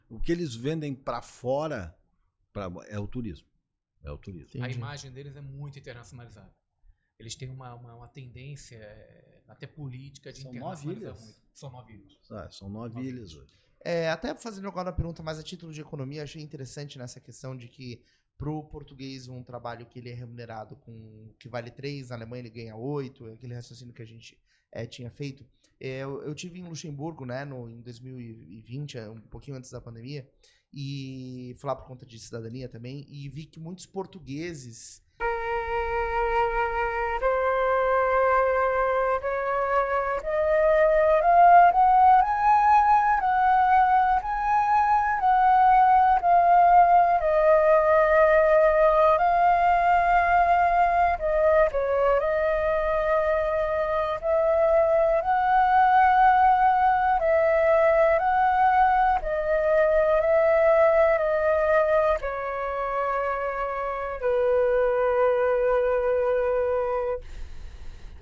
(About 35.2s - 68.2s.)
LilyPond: \new Staff \with { instrumentName = "flute" } { \time 4/4 \tempo 4 = 60 ais'2 c''2 | cis''4 dis''4 f''8 fis''8 gis''4 | fis''4 gis''4 fis''4 f''4 | dis''2 f''2 |
dis''8 cis''8 dis''2 e''4 | fis''2 e''4 fis''4 | dis''4 e''4 dis''4 cis''4~ | cis''4 b'2. | }